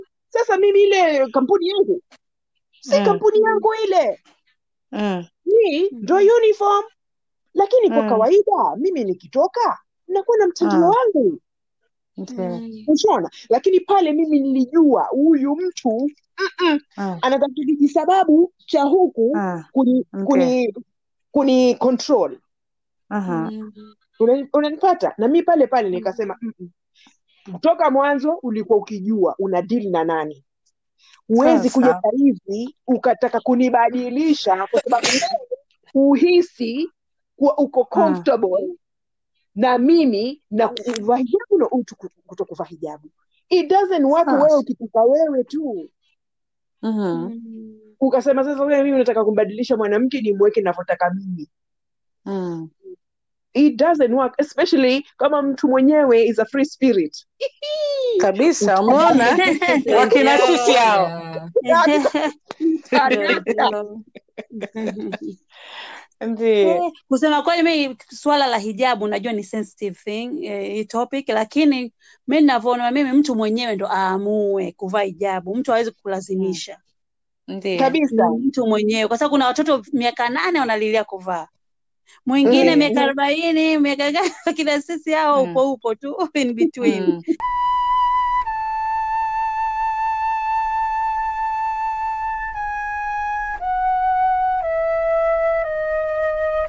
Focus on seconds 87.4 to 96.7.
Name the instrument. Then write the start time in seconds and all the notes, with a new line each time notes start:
flute
87.40 B5
88.44 A5
92.53 G#5
93.59 F#5
94.62 E5
95.63 D#5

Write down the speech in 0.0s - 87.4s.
sasa mimi ile kampuni yangu si mm. kampuni yangu ile eh. mm. ni ndo uniform, lakini mm. kwa eh. kawaida mimi nikitoka nakuwa na mtandio mm. wangu Okay. ushaona lakini pale mimi nilijua huyu mtu mm-mm, Mm. anatafuta kijisababu cha huku Ah. kuni Okay. kuni kuni control Aha. Una- unanipata na mi pale pale nikasema "Mm-mm. kutoka mwanzo ulikuwa ukijua una dili na nani huwezi kuja sahizi ukataka kunibadilisha kwa sababu uhisi kuwa uko comfortable na mimi na kuvaa hijabu na utu kuto kuvaa hijabu. It doesn't work Sasa. wewe ukitaka wewe tu. Mhm. ukasema sasa mimi nataka kumbadilisha mwanamke nimweke navyotaka mimi. Mm. it doesn't work especially kama mtu mwenyewe is a free spirit. Kabisa umeona? Wakina sisi hao ndio. Eh, kusema kweli mi swala la hijabu najua ni sensitive thing eh, topic lakini mi ninavyoona mimi mtu mwenyewe ndo aamue kuvaa hijabu. Mtu hawezi kulazimisha ndio. Kabisa. Mtu mwenyewe kwa sababu kuna watoto miaka nane wanalilia kuvaa. Mwingine Mm. miaka arobaini miaka kila sisi hao Mm. upo upo tu in between. Mm.